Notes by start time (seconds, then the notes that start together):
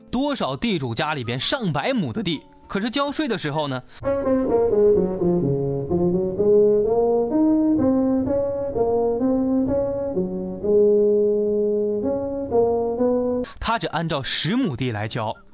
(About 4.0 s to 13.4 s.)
4.03 C#4
4.24 C4
4.48 A#3
4.70 G#3
4.95 F#3
5.19 F3
5.41 C#3
5.89 F3
6.12 F#3
6.37 G#3
6.84 A#3
7.30 D#4
7.78 C4
8.26 C#4
8.75 A#3
9.19 C4
9.67 C#4
10.14 F#3
10.62 G#3
12.02 C#4
12.51 A#3
12.97 B3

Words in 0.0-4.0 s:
多少地主家里边上百亩的地？可是交税的时候呢，